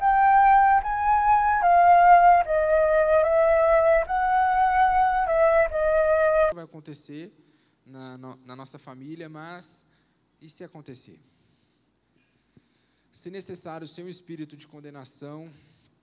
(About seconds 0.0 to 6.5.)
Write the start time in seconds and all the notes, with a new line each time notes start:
0.00 G5
0.83 G#5
1.62 F5
2.45 D#5
3.23 E5
4.06 F#5
5.26 E5
5.70 D#5